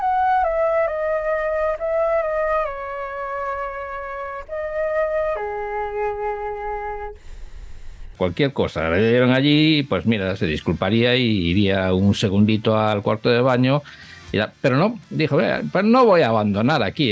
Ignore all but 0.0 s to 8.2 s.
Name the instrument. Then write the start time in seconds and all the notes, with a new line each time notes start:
flute
0.00 F#5
0.44 E5
0.87 D#5
1.79 E5
2.22 D#5
2.65 C#5
4.48 D#5
5.35 G#4